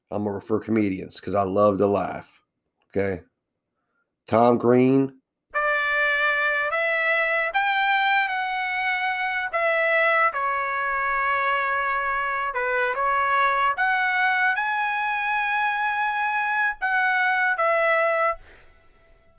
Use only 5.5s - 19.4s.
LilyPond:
\new Staff \with { instrumentName = "trumpet" } { \time 4/4 \tempo 4 = 149 d''2. e''4~ | e''4 g''2 fis''4~ | fis''2 e''2 | cis''1~ |
cis''4. b'4 cis''4.~ | cis''8 fis''2 gis''4.~ | gis''1 | fis''2 e''2 | }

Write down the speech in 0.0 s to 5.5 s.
I'm gonna refer comedians because I love to laugh. Okay. Tom Green,